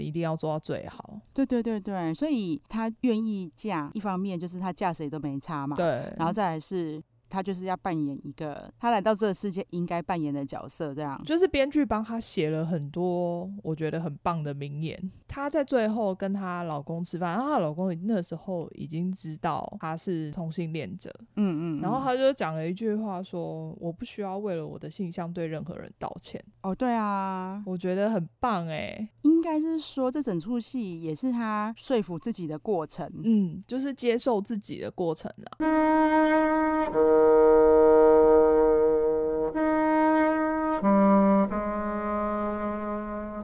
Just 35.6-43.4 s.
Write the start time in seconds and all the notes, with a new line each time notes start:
35.60 D#4
36.91 D#3
39.53 D#4
40.82 G3
41.49 G#3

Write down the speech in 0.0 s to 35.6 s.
一定要做到最好。对对对对，所以她愿意嫁，一方面就是她嫁谁都没差嘛。对，然后再来是。他就是要扮演一个他来到这个世界应该扮演的角色，这样就是编剧帮他写了很多我觉得很棒的名言。她在最后跟她老公吃饭，然后她老公那时候已经知道她是同性恋者，嗯，嗯嗯，然后他就讲了一句话说：“我不需要为了我的性向对任何人道歉。”哦，对啊，我觉得很棒哎，应该是说这整出戏也是他说服自己的过程，嗯，就是接受自己的过程了。